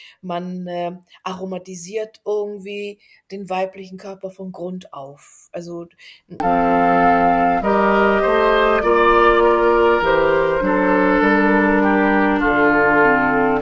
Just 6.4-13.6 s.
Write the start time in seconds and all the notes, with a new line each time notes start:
6.40 F3 C4 A4 F5
7.61 G3 G4 A#4 D#5
8.21 A3 C5
8.81 A#3 F4 D5
9.43 A#4
10.00 E3 G4 C5
10.60 F#3 D4 A4
11.20 G3 A#4
11.82 G4
12.39 D3 F4 A4
13.02 C4